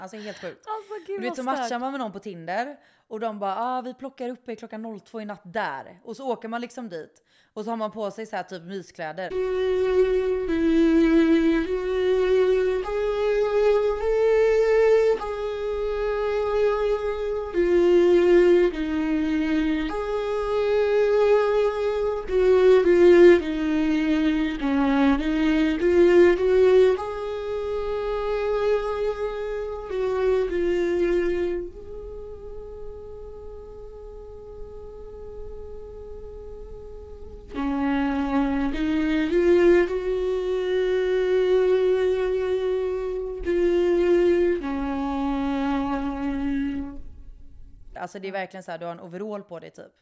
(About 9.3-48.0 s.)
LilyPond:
\new Staff \with { instrumentName = "viola" } { \time 4/4 \tempo 4 = 51 fis'4 e'4 fis'4 gis'4 | a'4 gis'2 f'4 | dis'4 gis'2 fis'8 f'8 | dis'4 cis'8 dis'8 f'8 fis'8 gis'4~ |
gis'4. fis'8 f'4 gis'4~ | gis'1 | cis'4 dis'8 f'8 fis'2~ | fis'4 f'4 cis'2 | }